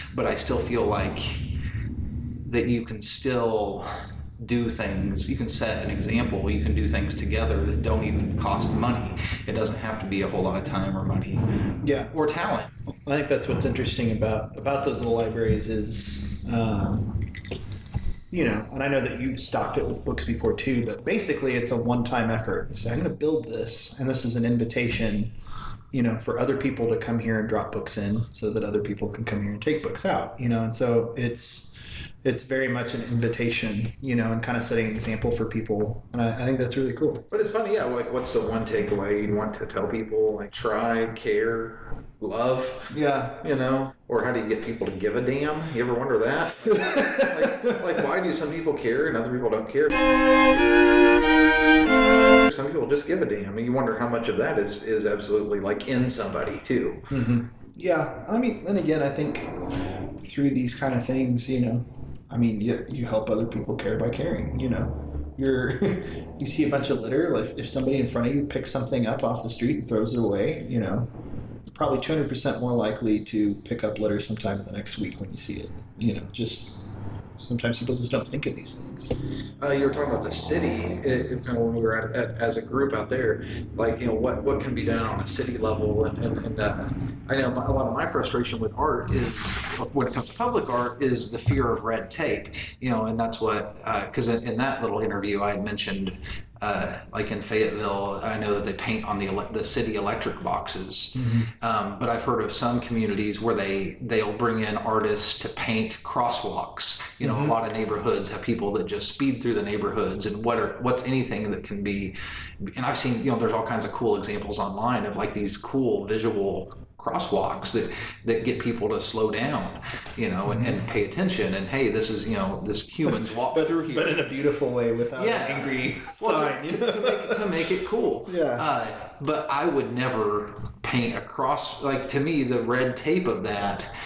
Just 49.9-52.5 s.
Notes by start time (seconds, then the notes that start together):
49.90 C4 D#4 C5 G#5
50.56 D4 F4 A#4
51.21 D#4 G5
51.84 A3 C4 C5 F5